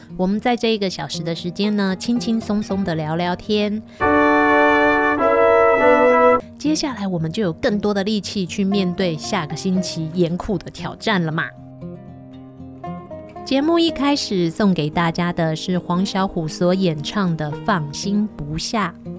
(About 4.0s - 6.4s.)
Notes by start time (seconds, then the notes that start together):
4.00 D4 F#4 A4 D5
5.17 C#4 E4 A#4 E5
5.78 B3 D4 B4
6.10 E4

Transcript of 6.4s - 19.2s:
接下来我们就有更多的力气去面对下个星期严酷的挑战了嘛。节目一开始送给大家的是黄小琥所演唱的《放心不下》。